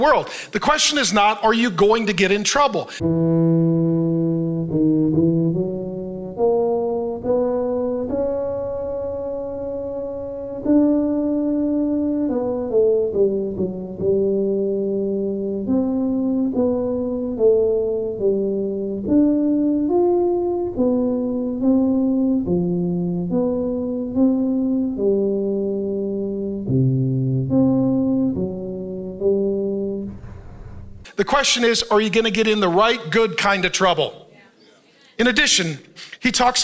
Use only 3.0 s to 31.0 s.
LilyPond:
\new Staff \with { instrumentName = "tuba" } { \time 4/4 \tempo 4 = 71 e2 dis8 e8 fis4 | ais4 b4 cis'2~ | cis'4 d'2 b8 a8 | g8 fis8 g2 c'4 |
b4 a4 g4 d'4 | f'4 b4 c'4 f4 | b4 c'4 g2 | c4 c'4 fis4 g4 | }